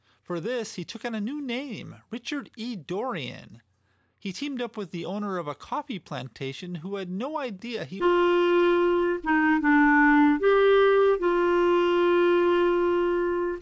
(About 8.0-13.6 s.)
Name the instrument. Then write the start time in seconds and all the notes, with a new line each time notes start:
clarinet
8.00 F4
9.23 D#4
9.60 D4
10.39 G4
11.18 F4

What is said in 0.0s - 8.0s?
For this, he took on a new name, Richard E. Dorian. He teamed up with the owner of a coffee plantation who had no idea he